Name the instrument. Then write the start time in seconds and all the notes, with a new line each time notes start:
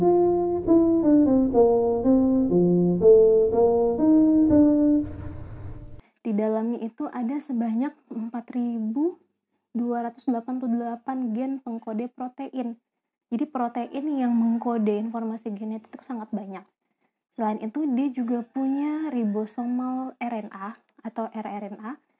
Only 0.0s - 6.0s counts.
tuba
0.00 F4
0.67 E4
1.02 D4
1.25 C4
1.53 A#3
2.03 C4
2.49 F3
3.00 A3
3.52 A#3
3.98 D#4
4.49 D4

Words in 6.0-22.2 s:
di dalamnya itu ada sebanyak 4.288 gen pengkode protein. Jadi protein yang mengkode informasi genetik itu sangat banyak. Selain itu dia juga punya ribosomal RNA atau rRNA